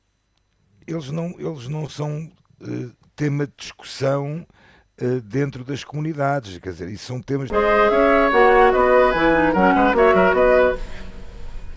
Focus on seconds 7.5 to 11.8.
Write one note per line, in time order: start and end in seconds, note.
7.50 7.90 G#3
7.50 8.32 G#4
7.50 7.91 C5
7.50 7.89 D#5
7.89 8.31 C#4
7.89 8.72 C#5
7.89 8.30 E5
8.31 8.73 A#3
8.31 9.13 F#4
8.31 8.72 F#5
8.72 9.14 B3
8.72 9.52 B4
8.72 9.11 D#5
9.11 9.54 E3
9.11 9.33 E4
9.11 9.52 G#5
9.33 9.53 D#4
9.52 9.74 F#3
9.52 9.94 C#4
9.52 9.73 A#4
9.52 9.94 F#5
9.75 9.92 G#3
9.75 9.96 B4
9.92 10.13 A#3
9.92 10.75 F#4
9.92 10.14 C#5
9.92 10.34 E5
10.14 10.32 F#3
10.14 10.35 A#4
10.32 10.73 B3
10.32 10.76 B4
10.32 10.75 D#5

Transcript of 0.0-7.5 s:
eles, não, eles não são uh, tema de discussão uh, dentro das comunidades, quer dizer, isso são temas